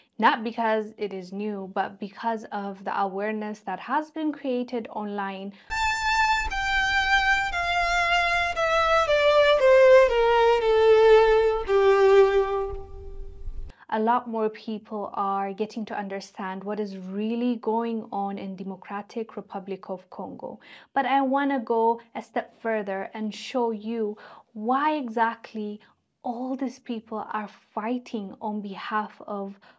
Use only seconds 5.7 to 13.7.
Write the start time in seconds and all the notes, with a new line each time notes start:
5.70 A5
6.50 G5
7.51 F5
8.55 E5
9.07 D5
9.59 C5
10.09 A#4
10.60 A4
11.67 G4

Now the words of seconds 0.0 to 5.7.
not because it is new, but because of the awareness that has been created online.